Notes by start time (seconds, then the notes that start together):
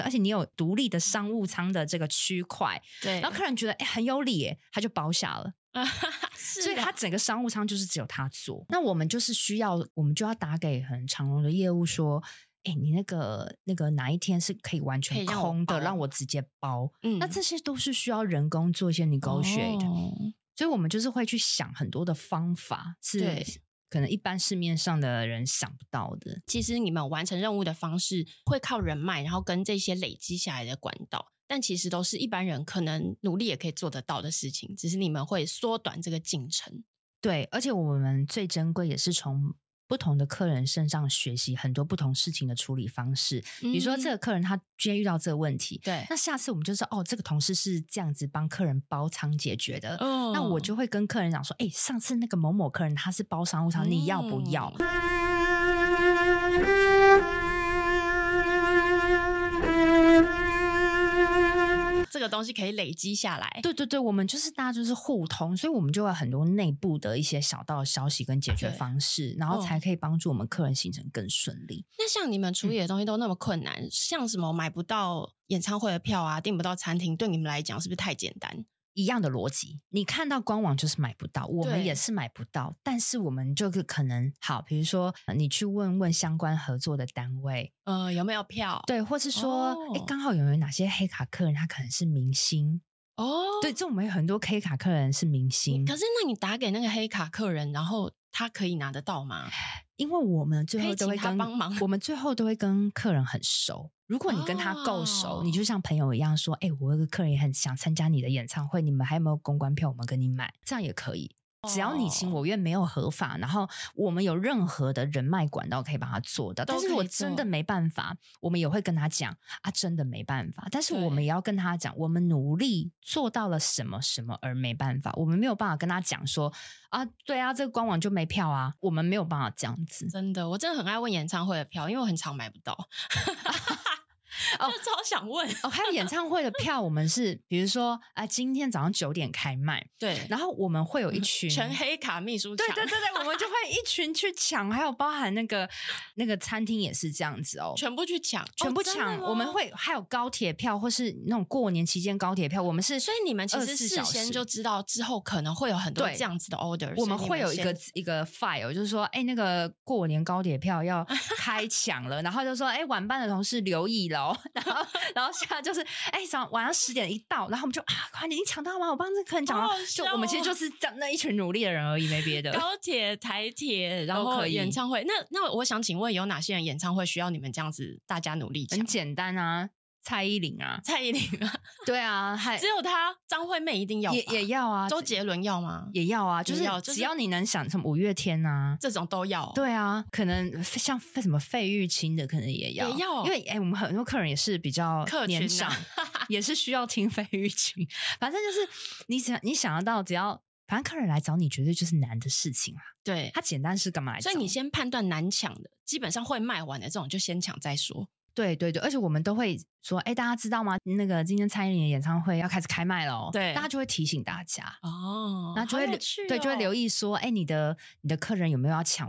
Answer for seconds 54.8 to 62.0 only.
54.80 F4
56.63 G4
57.19 F4
59.65 E4
60.23 F4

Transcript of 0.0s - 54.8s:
啊、而且你有独立的商务舱的这个区块，对。然后客人觉得哎很有理，哎，他就包下了。的所以他整个商务舱就是只有他做。那我们就是需要，我们就要打给很长荣的业务说。哎，你那个那个哪一天是可以完全空的，让我，让我直接包？嗯，那这些都是需要人工做一些 negotiate，哦，所以我们就是会去想很多的方法，是可能一般市面上的人想不到的。其实你们完成任务的方式会靠人脉，然后跟这些累积下来的管道。但其实都是一般人可能努力也可以做得到的事情，只是你们会缩短这个进程。对，而且我们最珍贵也是从。不同的客人身上学习很多不同事情的处理方式，比如说这个客人他今天遇到这个问题，对，那下次我们就知道哦，这个同事是这样子帮客人包仓解决的，哦，那我就会跟客人讲说，哎，上次那个某某客人他是包商务舱，你要不要？